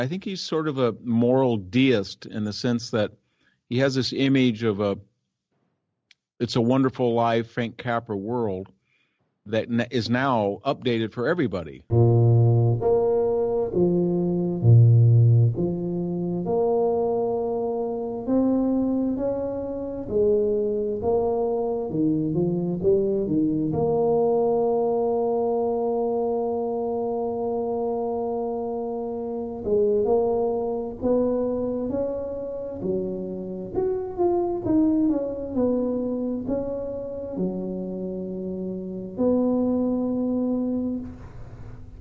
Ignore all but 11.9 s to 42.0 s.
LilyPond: \new Staff \with { instrumentName = "tuba" } { \time 4/4 \tempo 4 = 66 ais,4 ais4 f4 ais,4 | f4 ais2 c'4 | cis'4 gis4 ais4 dis8 f8 | g8 dis8 ais2.~ |
ais2.~ ais8 gis8 | ais4 b4 cis'4 fis4 | fis'8 f'8 dis'8 cis'8 b4 cis'4 | fis2 b2 | }